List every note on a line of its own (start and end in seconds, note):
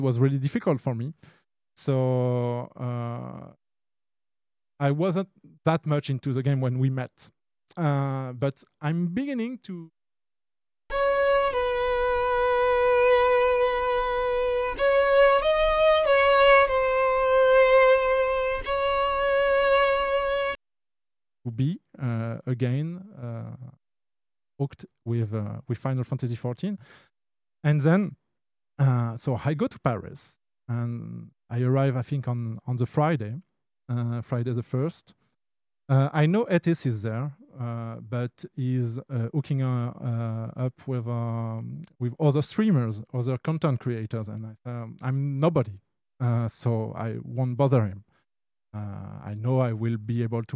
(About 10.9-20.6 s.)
10.90 11.53 C#5
11.53 14.75 B4
14.78 15.42 C#5
15.42 16.06 D#5
16.06 16.67 C#5
16.67 18.61 C5
18.65 20.55 C#5